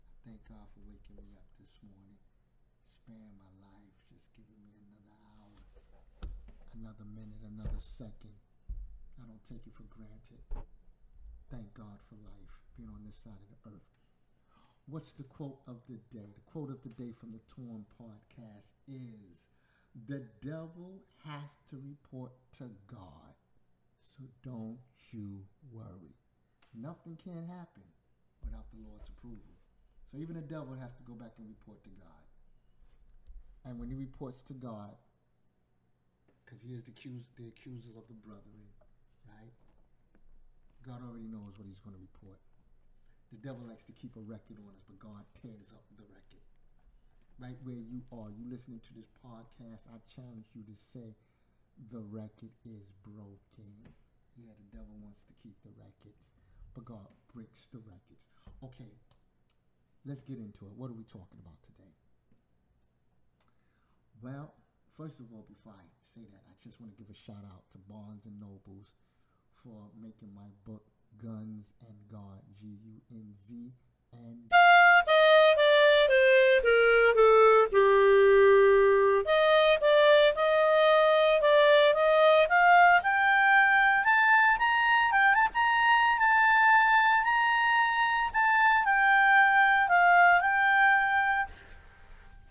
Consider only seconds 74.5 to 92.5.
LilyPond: \new Staff \with { instrumentName = "clarinet" } { \time 4/4 \tempo 4 = 113 f''4 dis''4 d''4 c''4 | ais'4 a'4 g'2~ | g'4 dis''4 d''4 dis''4~ | dis''4 d''4 dis''4 f''4 |
g''2 a''4 ais''4 | g''8 a''16 ais''4~ ais''16 a''2 | ais''2 a''4 g''4~ | g''4 f''4 g''2 | }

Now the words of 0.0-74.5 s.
I thank God for waking me up this morning, sparing my life, just giving me another hour, another minute, another second. I don't take it for granted. Thank God for life, being on this side of the earth. What's the quote of the day? The quote of the day from the Torn podcast is The devil has to report to God, so don't you worry. Nothing can happen without the Lord's approval. So even the devil has to go back and report to God. And when he reports to God, because he is the, accus- the accusers of the brethren, right? God already knows what he's going to report. The devil likes to keep a record on us, but God tears up the record. Right where you are, you listening to this podcast, I challenge you to say, the record is broken. Yeah, the devil wants to keep the records, but God breaks the records. Okay, let's get into it. What are we talking about today? Well, first of all, before I say that, I just want to give a shout out to Barnes and Nobles for making my book Guns and God, G U N Z and